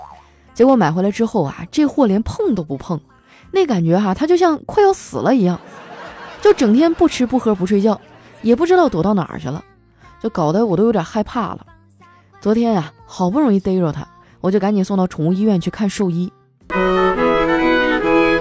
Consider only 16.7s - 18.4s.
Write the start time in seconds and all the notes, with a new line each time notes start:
16.70 F#3 F#4 B4 D#5
16.95 A4
17.13 E3 B3 G#4 E5
17.37 E4
17.47 A4 F#5
17.57 B2 B4
17.80 D#4
17.90 A4
17.99 E3 E4 G#4 G#5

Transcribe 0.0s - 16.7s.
结果买回来之后啊，这货连碰都不碰，那感觉哈，它就像快要死了一样，就整天不吃不喝不睡觉，也不知道躲到哪儿去了，就搞得我都有点害怕了。昨天呀，好不容易逮着它，我就赶紧送到宠物医院去看兽医。